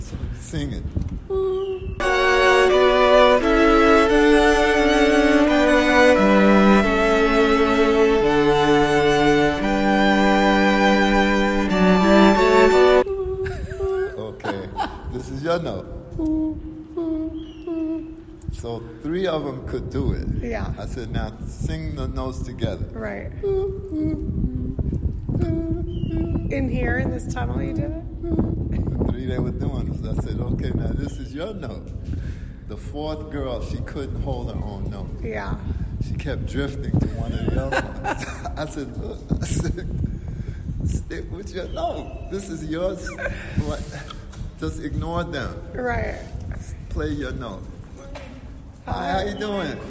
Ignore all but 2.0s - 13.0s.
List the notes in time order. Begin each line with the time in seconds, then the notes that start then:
2.00 A#3 F#4 C#5 F#5
2.69 B3 B4 D5
3.40 C#4 E4 A4 E5
4.08 D4 F#5
4.77 C#4
5.46 B3 B4 G5
5.66 F#5
6.15 G3 E5
6.82 A3 C#4 A4
8.20 D3 D4 F#5
9.60 G3 B4 G5
11.69 F#3 D5 A5
12.00 G3 E4
12.35 A3 F#4 C#5
12.71 B3 D5